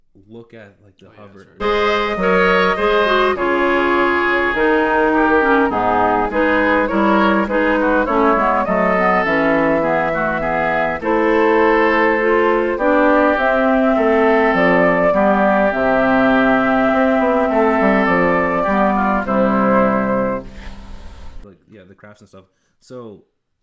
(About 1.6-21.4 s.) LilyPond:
<<
  \new Staff \with { instrumentName = "flute" } { \time 4/4 \tempo 4 = 102 dis''2. cis''4~ | cis''4 ais'2 gis'4 | b'4 cis''4 b'4 cis''4 | dis''4 e''2. |
c''2. d''4 | e''2 d''2 | e''1 | d''2 c''2 | }
  \new Staff \with { instrumentName = "oboe" } { \time 4/4 c''4 cis''4 c''4 gis'4~ | gis'2 g'4 dis'4 | gis'4 ais'4 gis'8 fis'8 e'4 | a'2 gis'8 fis'8 gis'4 |
a'2. g'4~ | g'4 a'2 g'4~ | g'2. a'4~ | a'4 g'8 f'8 e'2 | }
  \new Staff \with { instrumentName = "clarinet" } { \time 4/4 gis'4 ais'4 gis'8 fis'8 f'4~ | f'4 dis'4. cis'8 b4 | dis'4 e'4 dis'4 cis'8 b8 | a8 b8 cis'4 b8 a8 b4 |
e'2 f'4 d'4 | c'2. b4 | c'1~ | c'4 b4 g2 | }
  \new Staff \with { instrumentName = "bassoon" } { \time 4/4 gis4 fis4 gis4 cis4~ | cis4 dis2 gis,4 | gis4 g4 gis4 a8 gis8 | fis4 e2. |
a2. b4 | c'4 a4 f4 g4 | c2 c'8 b8 a8 g8 | f4 g4 c2 | }
>>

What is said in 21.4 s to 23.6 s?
like yeah, the crafts and stuff. So,